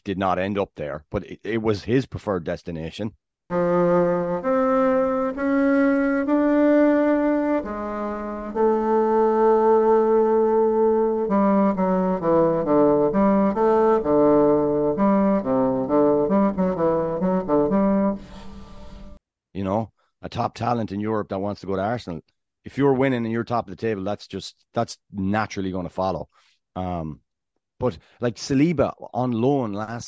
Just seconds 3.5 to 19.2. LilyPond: \new Staff \with { instrumentName = "bassoon" } { \time 4/4 \tempo 4 = 131 f2 c'2 | cis'2 d'2~ | d'4 gis2 a4~ | a1~ |
a4 g4 fis4 e4 | d4 g4 a4 d4~ | d4 g4 c4 d4 | g8 fis8 e4 fis8 d8 g4 | }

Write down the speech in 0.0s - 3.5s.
did not end up there, but it, it was his preferred destination.